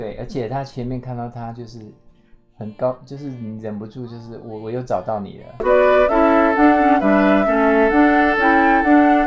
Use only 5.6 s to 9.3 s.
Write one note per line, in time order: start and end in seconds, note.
5.60 6.07 B3
5.60 6.06 F#4
5.60 6.09 B4
5.67 6.08 D5
6.08 6.54 C#4
6.08 6.54 E4
6.08 7.00 A4
6.08 6.54 E5
6.54 6.77 D4
6.54 7.01 D4
6.54 7.00 F#5
6.78 7.00 C#4
7.00 7.46 G3
7.00 7.45 D4
7.00 7.45 B4
7.00 7.89 E5
7.45 7.91 A3
7.45 7.90 C#4
7.45 9.26 A4
7.89 8.36 D4
7.89 8.37 D4
7.89 8.35 F#5
8.36 8.82 C#4
8.36 8.85 E4
8.36 8.82 G5
8.82 9.26 D4
8.82 9.26 F#5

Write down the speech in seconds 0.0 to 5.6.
对，而且他前面看到他就是。很高，就是你忍不住，就是我我又找到你了，